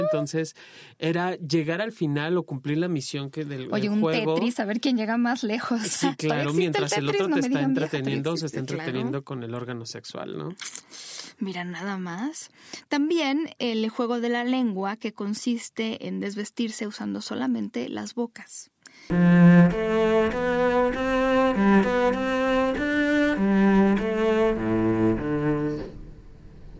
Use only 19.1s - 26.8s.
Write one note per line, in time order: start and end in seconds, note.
19.10 19.71 F3
19.71 20.31 A3
20.32 20.92 B3
20.94 21.55 C4
21.55 21.83 G3
21.83 22.13 B3
22.13 22.74 C4
22.77 23.36 D4
23.36 23.97 G3
23.98 24.56 A3
24.56 25.17 A2
25.18 25.78 D3